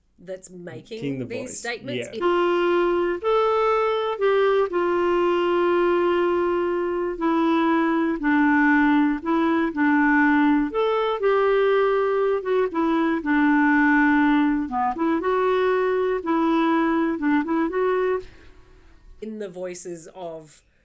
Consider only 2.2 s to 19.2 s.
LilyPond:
\new Staff \with { instrumentName = "clarinet" } { \time 4/4 \tempo 4 = 120 f'2 a'2 | g'4 f'2.~ | f'2 e'2 | d'2 e'4 d'4~ |
d'4 a'4 g'2~ | g'8 fis'8 e'4 d'2~ | d'4 b8 e'8 fis'2 | e'2 d'8 e'8 fis'4 | }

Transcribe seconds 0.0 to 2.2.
that's making the these voice, statements yeah.